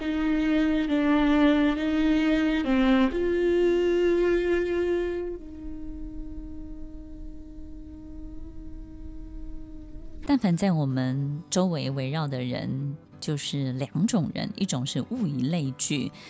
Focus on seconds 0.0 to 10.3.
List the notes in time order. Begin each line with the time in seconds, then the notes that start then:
0.00 D#4
0.88 D4
1.76 D#4
2.64 C4
3.12 F4
5.36 D#4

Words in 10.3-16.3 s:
但凡在我们周围围绕的人，就是两种人，一种是物以类聚，